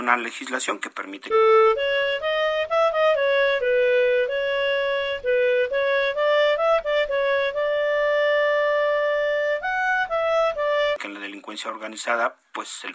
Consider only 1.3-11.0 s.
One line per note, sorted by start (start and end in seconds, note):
1.30 1.76 A4
1.76 2.20 C#5
2.20 2.67 D#5
2.69 2.92 E5
2.92 3.15 D#5
3.15 3.61 C#5
3.61 4.28 B4
4.28 5.20 C#5
5.23 5.69 B4
5.70 6.15 C#5
6.15 6.57 D5
6.57 6.80 E5
6.84 7.07 D5
7.08 7.54 C#5
7.54 9.61 D5
9.61 10.07 F#5
10.08 10.54 E5
10.55 10.96 D5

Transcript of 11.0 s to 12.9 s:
que en la delincuencia organizada, pues el